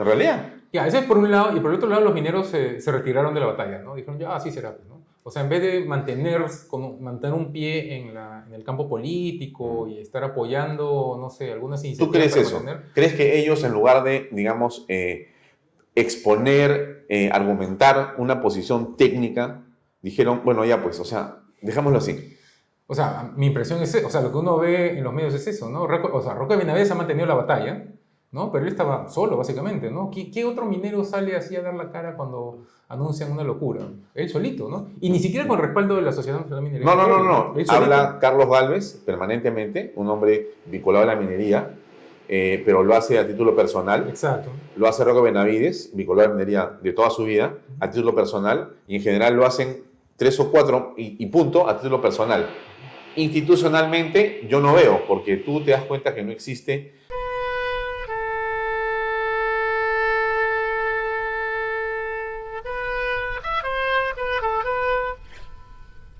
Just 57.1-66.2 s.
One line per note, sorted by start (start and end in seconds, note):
57.10 58.07 B4
58.07 62.61 A4
62.65 63.40 B4
63.43 63.63 E5
63.63 64.13 C5
64.16 64.41 B4
64.41 64.64 A4
64.64 65.14 B4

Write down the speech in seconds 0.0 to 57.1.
en realidad. Ya, ese es por un lado, y por el otro lado los mineros se, se retiraron de la batalla, ¿no? Dijeron, ya, así será, pues, ¿no? O sea, en vez de mantener, con, mantener un pie en, la, en el campo político y estar apoyando, no sé, algunas iniciativas ¿Tú crees eso? mantener- ¿Crees que ellos, en lugar de, digamos, eh, exponer, eh, argumentar una posición técnica, dijeron, bueno, ya pues, o sea, dejámoslo así? O sea, mi impresión es, o sea, lo que uno ve en los medios es eso, ¿no? O sea, Roque Benavides ha mantenido la batalla, ¿no? Pero él estaba solo, básicamente, ¿no? ¿Qué, qué otro minero sale así a dar la cara cuando anuncian una locura? Él solito, ¿no? Y ni siquiera con el respaldo de la Sociedad Nacional Minería. No, no, no, no. Habla Carlos Galvez permanentemente, un hombre vinculado a la minería, eh, pero lo hace a título personal. Exacto. Lo hace Roque Benavides, la minería de toda su vida, a título personal, y en general lo hacen tres o cuatro y, y punto a título personal. Institucionalmente yo no veo, porque tú te das cuenta que no existe,